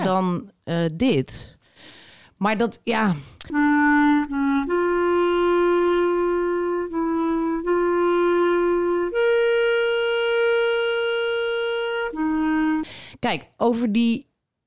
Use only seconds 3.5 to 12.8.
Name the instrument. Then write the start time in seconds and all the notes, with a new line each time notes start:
clarinet
3.50 D4
4.28 C#4
4.66 F4
6.89 E4
7.63 F4
9.11 A#4
12.12 D#4